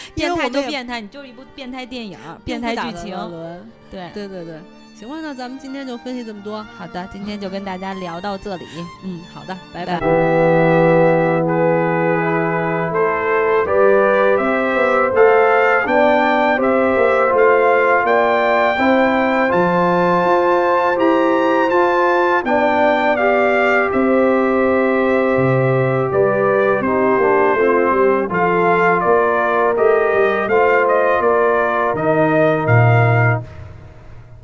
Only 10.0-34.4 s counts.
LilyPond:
<<
  \new Staff \with { instrumentName = "trumpet" } { \time 4/4 \tempo 4 = 82 e''2 b'2 | c''4 d''4 e''4 f''4 | g''4 e''4 f''4 g''4~ | g''4 a''2 ais''4 |
a''4 g''4 f''4 e''4~ | e''2 d''4 c''4~ | c''4 f''4 d''4 dis''4 | f''8 dis''8 d''4 dis''4 f''4 | }
  \new Staff \with { instrumentName = "horn" } { \time 4/4 g'2 gis'2 | a'4 b'4 c''2 | d''4 c''2 d''4 | c''1~ |
c''4 d''2 c''4~ | c''2 b'4 g'4 | f'8 g'8 a'4 ais'2 | c''4 ais'2. | }
  \new Staff \with { instrumentName = "trombone" } { \time 4/4 b2. e'4~ | e'4 g'2 a'4 | d'4 g'4 f'2 | e'4 f'2 g'4 |
f'4 d'4 g'2~ | g'2. dis'8 d'8 | c'4 f'2 g'4 | f'2 dis'2 | }
  \new Staff \with { instrumentName = "tuba" } { \time 4/4 e1 | a4 g4 c'8 b8 a4 | b4 c'8 ais8 a4 ais4 | c'4 f4 f'4 e'4 |
f'4 b2 c'4~ | c'4 c4 g4 c'8 ais8 | a8 g8 f4 ais4 a8 g8 | a4 ais4 dis4 ais,4 | }
>>